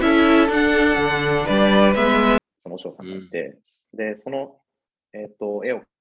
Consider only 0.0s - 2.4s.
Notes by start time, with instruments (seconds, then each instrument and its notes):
0.00 cello C#4, viola E4, violin A4 E5
0.48 cello D4, viola D4, violin F#5
0.96 cello D3
1.45 cello G3, violin B4 D5
1.94 cello G#3, viola B3, violin E5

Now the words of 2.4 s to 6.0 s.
その和尚さんがいて、うん、で、その、えっ、ー、と、絵を